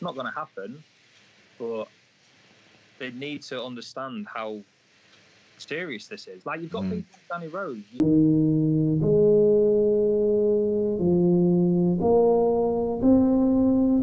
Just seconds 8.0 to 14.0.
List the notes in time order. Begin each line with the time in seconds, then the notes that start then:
8.00 D#3
9.01 G#3
10.99 F3
12.00 A#3
13.02 C4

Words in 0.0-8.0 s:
not going to happen. But they need to understand how serious this is. Like you've got Mm. people like Danny Rose. You